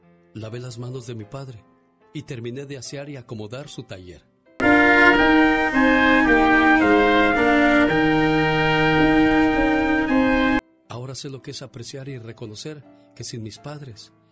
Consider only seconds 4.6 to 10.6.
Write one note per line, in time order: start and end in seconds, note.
4.60 5.17 D4
4.60 5.15 F4
4.60 5.70 A#4
4.60 5.15 F5
5.15 7.33 D#4
5.15 5.72 D#4
5.15 5.72 G5
5.72 6.27 C4
5.72 6.23 C5
5.72 6.27 G#5
6.23 6.81 A#3
6.23 6.78 G4
6.23 6.80 G5
6.79 7.36 G#3
6.79 7.34 C5
6.79 7.88 F5
7.35 7.87 A#3
7.35 7.89 D4
7.35 10.08 A#4
7.87 8.96 D#3
7.87 10.59 D#4
7.87 10.06 G5
8.99 9.53 D#4
9.53 10.08 C#4
10.06 10.59 C4
10.06 10.59 C5
10.06 10.59 G#5